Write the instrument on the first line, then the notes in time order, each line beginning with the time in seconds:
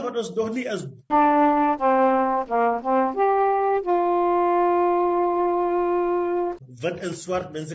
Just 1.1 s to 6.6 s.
saxophone
1.10 D4
1.77 C4
2.47 A#3
2.81 C4
3.14 G4
3.81 F4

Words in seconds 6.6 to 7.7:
wit en swart mense